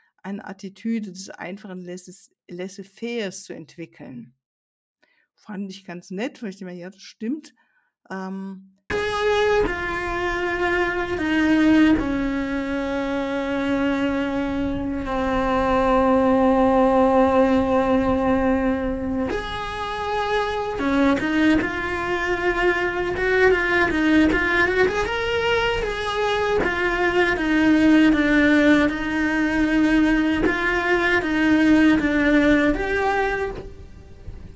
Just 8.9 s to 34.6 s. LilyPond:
\new Staff \with { instrumentName = "cello" } { \time 4/4 \tempo 4 = 78 gis'4 f'2 dis'4 | cis'1 | c'1~ | c'4. gis'2 cis'8 |
dis'8 f'2 fis'8 f'8 dis'8 | f'8 fis'16 gis'16 ais'4 gis'4 f'4 | dis'4 d'4 dis'2 | f'4 dis'4 d'4 g'4 | }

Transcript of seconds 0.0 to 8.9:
eine Attitüde des einfachen Laissez-faire zu entwickeln. Fand ich ganz nett, weil ich mir, ja, das stimmt. Ähm,